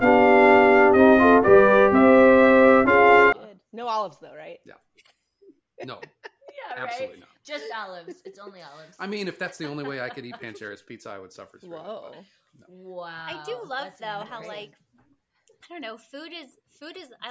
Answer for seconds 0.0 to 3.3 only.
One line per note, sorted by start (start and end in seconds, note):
0.00 0.94 B3
0.00 0.97 D4
0.00 1.21 G4
0.00 0.92 F5
0.92 1.42 C4
0.92 1.18 D#4
0.92 1.40 D#5
1.18 1.42 F4
1.18 1.43 A4
1.43 1.91 G3
1.43 2.85 G4
1.43 1.91 B4
1.43 1.90 D5
1.91 2.84 C4
1.91 2.87 C5
1.91 2.86 E5
2.84 3.31 C#4
2.84 3.32 F4
2.84 3.32 G#4
2.84 3.32 F5